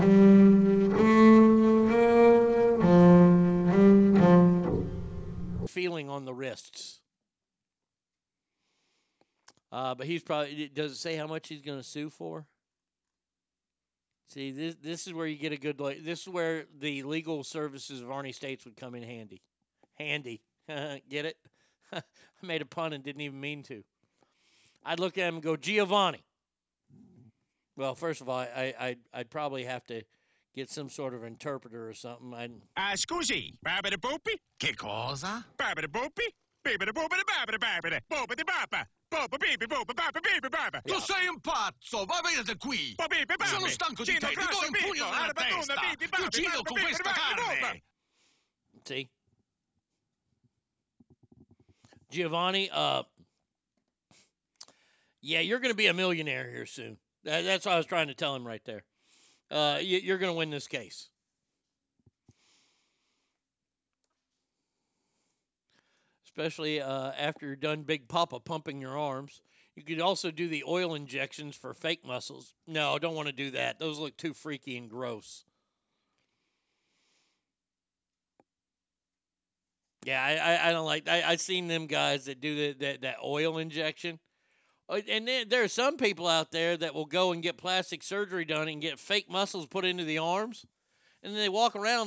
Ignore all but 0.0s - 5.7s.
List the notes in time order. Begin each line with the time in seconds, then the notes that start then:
0.00 G3
0.97 A3
1.90 A#3
2.81 F3
3.71 G3
4.19 F3